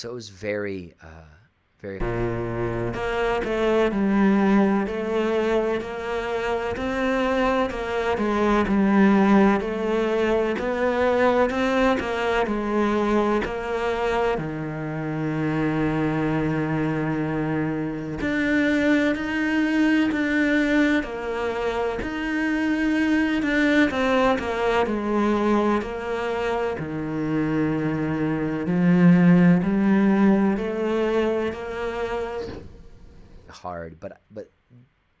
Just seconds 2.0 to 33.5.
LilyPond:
\new Staff \with { instrumentName = "cello" } { \time 4/4 \tempo 4 = 63 ais,4 ais8 a8 g4 a4 | ais4 c'4 ais8 gis8 g4 | a4 b4 c'8 ais8 gis4 | ais4 dis2.~ |
dis4 d'4 dis'4 d'4 | ais4 dis'4. d'8 c'8 ais8 | gis4 ais4 dis2 | f4 g4 a4 ais4 | }